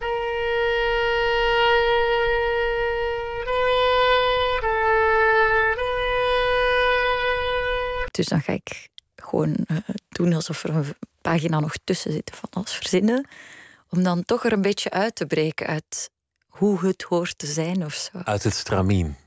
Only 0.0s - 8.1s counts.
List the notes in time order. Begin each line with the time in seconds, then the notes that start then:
0.01 A#4
3.46 B4
4.62 A4
5.76 B4